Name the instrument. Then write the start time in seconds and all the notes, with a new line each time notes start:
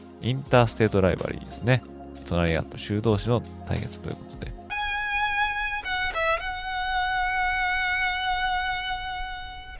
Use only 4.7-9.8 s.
violin
4.70 G#5
5.84 F#5
6.13 E5
6.39 F#5